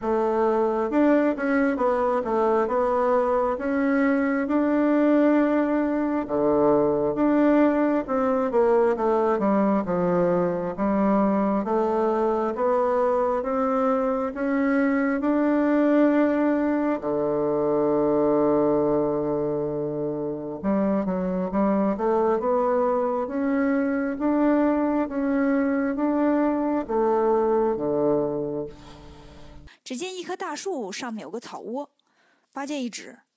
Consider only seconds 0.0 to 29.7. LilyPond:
\new Staff \with { instrumentName = "bassoon" } { \time 4/4 \tempo 4 = 67 a4 d'8 cis'8 b8 a8 b4 | cis'4 d'2 d4 | d'4 c'8 ais8 a8 g8 f4 | g4 a4 b4 c'4 |
cis'4 d'2 d4~ | d2. g8 fis8 | g8 a8 b4 cis'4 d'4 | cis'4 d'4 a4 d4 | }